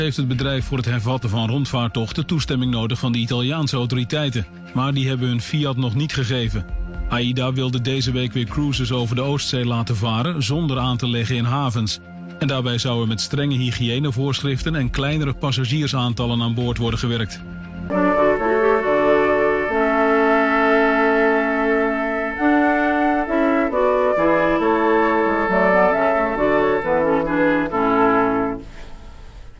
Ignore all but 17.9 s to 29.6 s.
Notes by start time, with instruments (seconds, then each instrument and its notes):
17.90 bassoon F#3, clarinet D4, oboe A4, flute D5
18.15 bassoon D3, clarinet F#4
18.38 bassoon A3, clarinet E4, flute C#5
18.47 clarinet F#4
18.60 clarinet G4
18.79 bassoon D3, clarinet F#4, flute D5
19.68 bassoon A3, clarinet C#4, flute E5
22.36 clarinet D4, bassoon D4, flute F#5
23.26 bassoon C#4, clarinet E4, flute E5
23.69 bassoon B3, clarinet F#4, flute D5
24.17 bassoon E3, clarinet E4, oboe G#4
24.59 bassoon A3, oboe A4, flute C#5
25.25 bassoon G#3
25.48 bassoon F#3, clarinet A3, flute D5
25.71 clarinet B3
25.91 bassoon C#3, clarinet C#4, flute E5
26.14 clarinet A3
26.35 bassoon D3, clarinet F#4, flute D5
26.60 flute C#5
26.83 bassoon E3, clarinet B3, flute B4
27.01 clarinet C#4, flute A4
27.25 clarinet D4, oboe G#4, flute B4
27.70 bassoon A2, clarinet C#4, oboe E4, flute A4